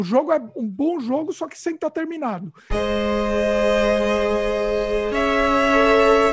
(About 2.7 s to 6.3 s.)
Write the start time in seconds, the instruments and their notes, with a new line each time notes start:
2.70 cello G#3, viola G#4, violin C5 D#5
5.11 cello C#4, violin C#5 E5
5.72 viola A4